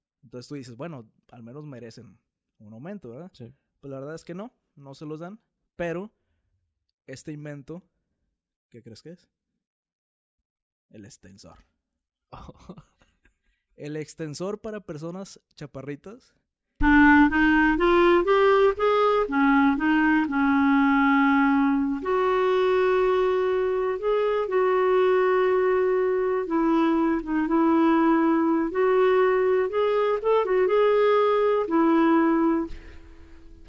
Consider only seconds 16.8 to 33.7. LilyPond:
\new Staff \with { instrumentName = "clarinet" } { \time 4/4 \tempo 4 = 121 d'4 dis'4 f'4 g'4 | gis'4 cis'4 dis'4 cis'4~ | cis'2~ cis'8 fis'4.~ | fis'2~ fis'8 gis'4 fis'8~ |
fis'2.~ fis'8 e'8~ | e'4 dis'8 e'2~ e'8 | fis'2 gis'4 a'8 fis'8 | gis'2 e'2 | }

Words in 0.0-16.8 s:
Entonces tú dices, bueno, al menos merecen un aumento, ¿verdad? Sí. Pues la verdad es que no, no se los dan. Pero este invento, ¿qué crees que es? El extensor. El extensor para personas chaparritas.